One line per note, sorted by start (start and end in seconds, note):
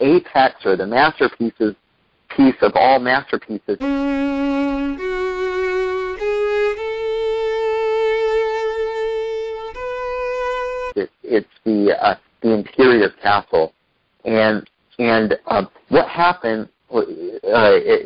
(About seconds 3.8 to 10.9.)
3.80 4.97 C#4
4.97 6.16 F#4
6.19 6.76 G#4
6.76 9.74 A4
9.74 10.92 B4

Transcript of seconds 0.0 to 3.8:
apex or the masterpieces piece of all masterpieces,